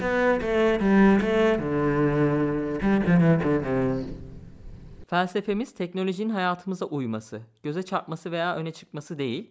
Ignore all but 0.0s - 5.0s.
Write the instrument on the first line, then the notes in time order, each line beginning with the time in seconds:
cello
0.00 B3
0.41 A3
0.79 G3
1.21 A3
1.59 D3
2.81 G3
3.06 F3
3.20 E3
3.43 D3
3.62 C3